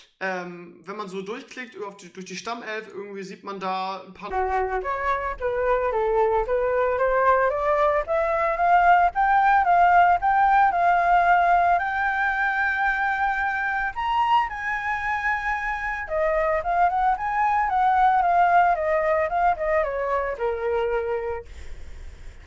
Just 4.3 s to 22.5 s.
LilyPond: \new Staff \with { instrumentName = "flute" } { \time 4/4 \tempo 4 = 112 fis'4 cis''4 b'4 a'4 | b'4 c''4 d''4 e''4 | f''4 g''4 f''4 g''4 | f''2 g''2~ |
g''2 ais''4 gis''4~ | gis''2 dis''4 f''8 fis''8 | gis''4 fis''4 f''4 dis''4 | f''8 dis''8 cis''4 ais'2 | }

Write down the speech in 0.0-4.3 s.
Ähm, wenn man so durchklickt die, durch die Stammelf, irgendwie sieht man da ein paar